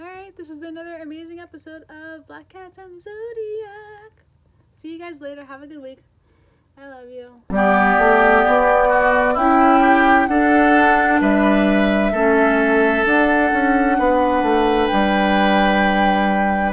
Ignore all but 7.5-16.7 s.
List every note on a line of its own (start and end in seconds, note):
7.50 7.96 G3
7.50 9.38 B3
7.50 8.88 G4
7.50 9.37 D5
7.97 8.44 A3
8.47 9.36 B3
8.88 9.33 F#4
9.33 10.28 C#4
9.33 9.79 E4
9.33 10.29 E4
9.33 10.27 G5
9.80 10.27 G4
10.27 11.20 D4
10.27 12.13 D4
10.27 11.21 A4
10.27 11.19 F#5
11.20 12.12 G3
11.20 12.12 B4
11.20 13.06 E5
12.12 13.04 A3
12.12 13.04 C#4
12.12 13.96 A4
13.04 16.72 D4
13.04 13.51 D4
13.04 14.87 F#5
13.52 13.98 C#4
13.98 14.42 B3
13.98 16.72 B4
14.42 14.88 A3
14.87 16.72 G3
14.87 16.71 G5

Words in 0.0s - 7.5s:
right. This has been another amazing episode of Black Cats and the Zodiac. See you guys later. Have a good week. I love you.